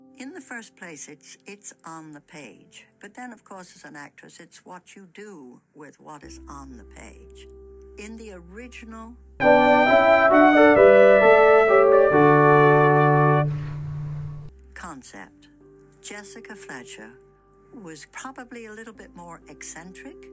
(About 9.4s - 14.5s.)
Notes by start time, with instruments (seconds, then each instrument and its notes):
9.40 tuba B3, trombone D4, horn D5, trumpet G5
9.86 tuba C#4, trombone E4, horn E5
10.30 tuba D4, trombone F#4, trumpet F#5
10.52 trombone A4, horn D5
10.75 tuba G3, trombone B4, trumpet E5
11.20 tuba A3, trombone A4
11.67 trombone G4, horn C#5
11.91 trumpet D5
12.10 tuba D3, trombone F#4, horn A4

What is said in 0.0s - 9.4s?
In the first place, it's, it's on the page. But then, of course, as an actress, it's what you do with what is on the page. In the original